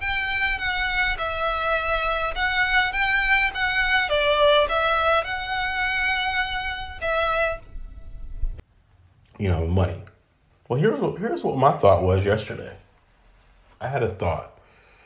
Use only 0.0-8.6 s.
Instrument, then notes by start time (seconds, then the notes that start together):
violin
0.00 G5
0.58 F#5
1.18 E5
2.35 F#5
2.92 G5
3.54 F#5
4.09 D5
4.69 E5
5.23 F#5
7.01 E5